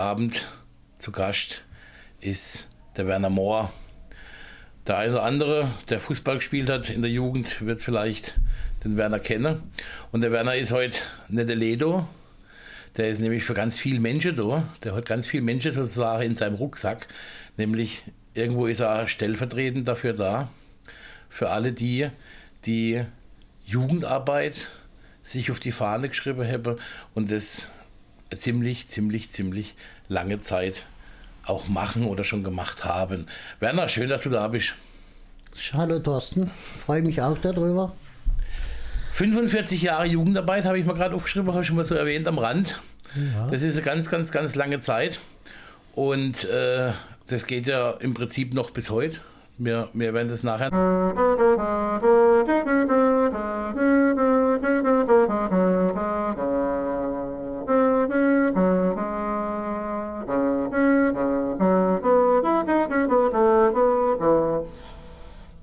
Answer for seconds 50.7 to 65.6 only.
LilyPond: \new Staff \with { instrumentName = "bassoon" } { \time 4/4 \tempo 4 = 138 fis4 b8 ais8 gis4 ais4 | dis'8 cis'8 c'4 gis4 cis'4 | c'4 cis'8 c'8 ais8 gis8 fis4 | gis4 cis2. |
c'4 cis'4 fis4 gis4~ | gis2 cis4 cis'4 | cis4 fis4 b4 e'8 dis'8 | cis'8 b8 a4 b4 e4 | }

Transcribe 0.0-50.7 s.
Abend zu Gast ist der Werner Mohr. Der eine oder andere, der Fußball gespielt hat in der Jugend, wird vielleicht den Werner kennen. Und der Werner ist heute nicht der Ledo, der ist nämlich für ganz viele Menschen da. Der hat ganz viele Menschen sozusagen in seinem Rucksack. Nämlich irgendwo ist er stellvertretend dafür da, für alle die, die Jugendarbeit sich auf die Fahne geschrieben haben und das ziemlich, ziemlich, ziemlich lange Zeit auch machen oder schon gemacht haben. Werner, schön, dass du da bist. Hallo Thorsten, freue mich auch darüber. 45 Jahre Jugendarbeit habe ich mal gerade aufgeschrieben, habe ich schon mal so erwähnt am Rand. Ja. Das ist eine ganz, ganz, ganz lange Zeit. Und äh, das geht ja im Prinzip noch bis heute. Wir, wir werden das nachher